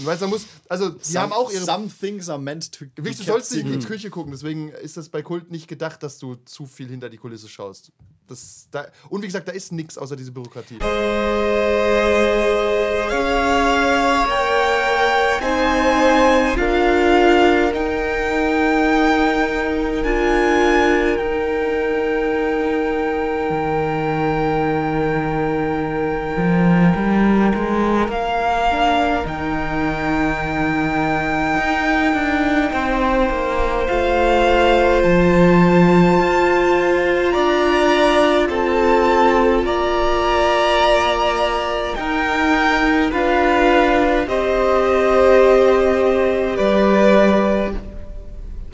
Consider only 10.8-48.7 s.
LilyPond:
<<
  \new Staff \with { instrumentName = "violin" } { \time 4/4 \tempo 4 = 52 dis''2 f''4 g''4 | gis''4 f''4 g''2 | gis''4 g''2.~ | g''2. f''4 |
g''1 | f''4 a''2 ais''4 | a''4 ais''2 g''4 | f''4 dis''2 d''4 | }
  \new Staff \with { instrumentName = "violin" } { \time 4/4 c''2 cis''2 | c''4 ais'2.~ | ais'1~ | ais'1~ |
ais'2. c''4~ | c''2. d''4 | a'4 d''2 ais'4 | b'4 c''2 b'4 | }
  \new Staff \with { instrumentName = "viola" } { \time 4/4 gis'2. ais'4 | dis'4 f'4 dis'2 | f'4 dis'2.~ | dis'2.~ dis'8 d'8 |
dis'1 | f'1~ | f'2. dis'4 | f'4 g'2. | }
  \new Staff \with { instrumentName = "cello" } { \time 4/4 gis2 cis'4 ais4 | c'4 d'4 dis'2 | d'4 dis'2 dis4~ | dis4. f8 g8 gis8 ais4 |
dis2 dis'8 d'8 c'8 ais8 | a4 f4 f'4 d'4 | c'4 ais2 dis'4 | d'4 c'2 g4 | }
>>